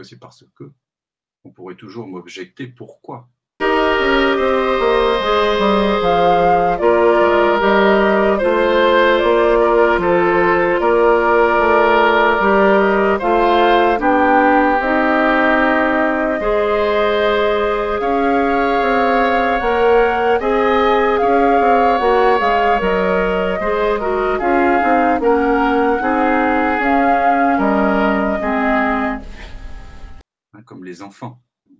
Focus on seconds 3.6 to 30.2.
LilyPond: <<
  \new Staff \with { instrumentName = "flute" } { \time 4/4 \tempo 4 = 75 dis''2. f''4 | d''4 dis''4 c''4 d''4 | c''4 d''2~ d''8 dis''8 | f''4 g''4 dis''2~ |
dis''2 f''2 | fis''4 gis''4 f''4 fis''8 f''8 | dis''2 f''4 fis''4~ | fis''4 f''4 dis''2 | }
  \new Staff \with { instrumentName = "oboe" } { \time 4/4 ais'4 c''2. | ais'2 c''4. ais'8 | a'4 ais'2. | c''4 g'2. |
c''2 cis''2~ | cis''4 dis''4 cis''2~ | cis''4 c''8 ais'8 gis'4 ais'4 | gis'2 ais'4 gis'4 | }
  \new Staff \with { instrumentName = "clarinet" } { \time 4/4 g'2 gis'2 | f'4 g'4 f'2~ | f'2. g'4 | f'4 d'4 dis'2 |
gis'1 | ais'4 gis'2 fis'8 gis'8 | ais'4 gis'8 fis'8 f'8 dis'8 cis'4 | dis'4 cis'2 c'4 | }
  \new Staff \with { instrumentName = "bassoon" } { \time 4/4 dis'8 cis'8 c'8 ais8 gis8 g8 f4 | ais8 gis8 g4 a4 ais4 | f4 ais4 a4 g4 | a4 b4 c'2 |
gis2 cis'4 c'4 | ais4 c'4 cis'8 c'8 ais8 gis8 | fis4 gis4 cis'8 c'8 ais4 | c'4 cis'4 g4 gis4 | }
>>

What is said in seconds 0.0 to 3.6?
c'est parce que on pourrait toujours m'objecter pourquoi